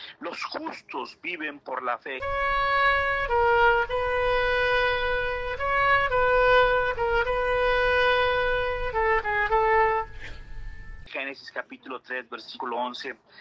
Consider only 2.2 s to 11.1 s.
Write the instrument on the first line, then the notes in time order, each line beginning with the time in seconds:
oboe
2.20 C#5
3.29 A#4
3.89 B4
5.58 C#5
6.10 B4
6.96 A#4
7.25 B4
8.93 A4
9.23 G#4
9.49 A4